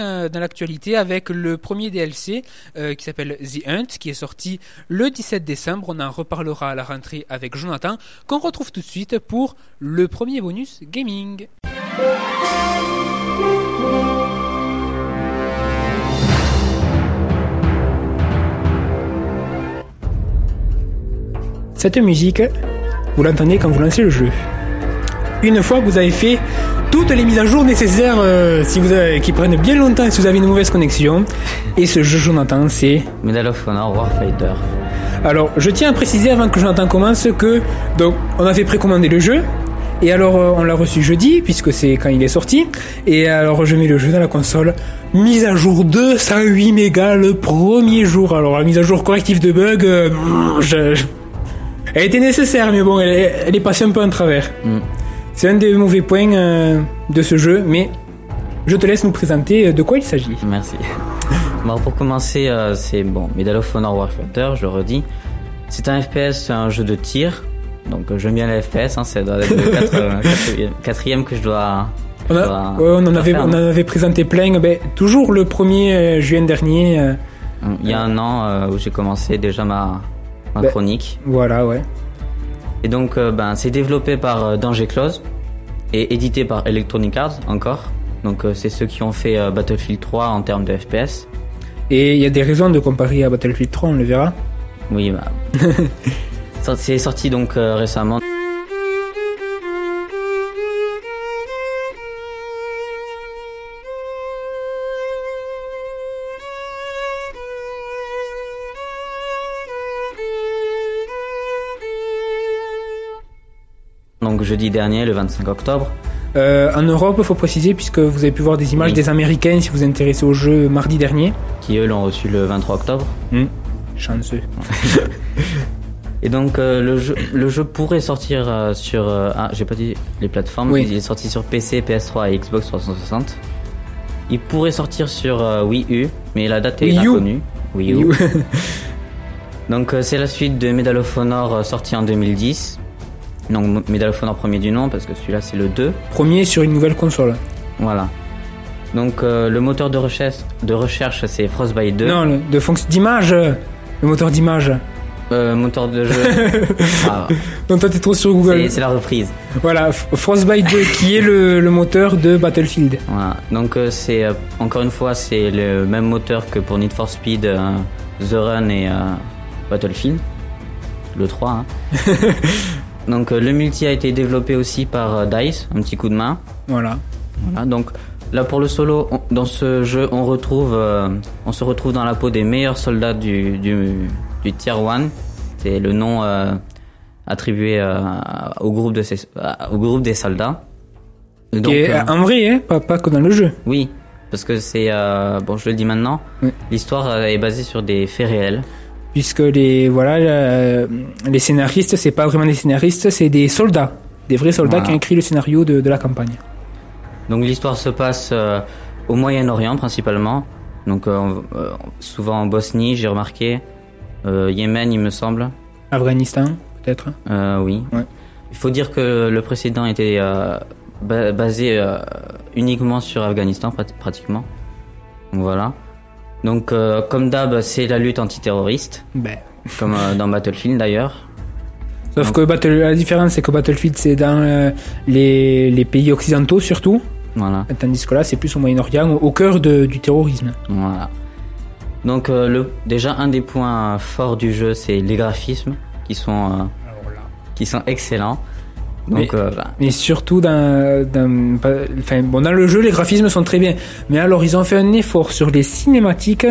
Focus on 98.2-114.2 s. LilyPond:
\new Staff \with { instrumentName = "violin" } { \time 4/4 \tempo 4 = 128 f'4 g'4 gis'8 g'8 f'4 | g'4 gis'4 ais'4 c''4 | ais'1 | c''1~ |
c''4. cis''2 b'8~ | b'2~ b'8 cis''4.~ | cis''8 b'4 a'2 b'8~ | b'4 a'2. | }